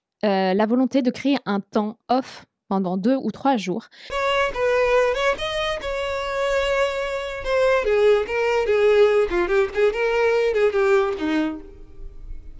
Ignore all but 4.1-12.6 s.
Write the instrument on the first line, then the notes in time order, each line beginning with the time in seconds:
violin
4.10 C#5
4.54 B4
5.14 C#5
5.38 D#5
5.81 C#5
7.44 C5
7.84 G#4
8.27 A#4
8.66 G#4
9.30 F4
9.48 G4
9.74 G#4
9.93 A#4
10.53 G#4
10.72 G4
11.18 D#4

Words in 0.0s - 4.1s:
euh, la volonté de créer un temps off pendant deux ou trois jours